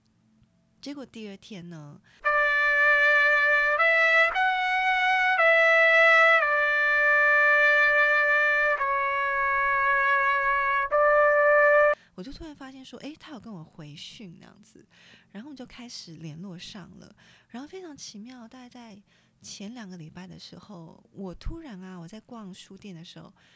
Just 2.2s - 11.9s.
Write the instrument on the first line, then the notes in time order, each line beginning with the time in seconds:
trumpet
2.24 D5
3.77 E5
4.34 F#5
5.38 E5
6.40 D5
8.78 C#5
10.91 D5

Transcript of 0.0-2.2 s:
结果第二天呢，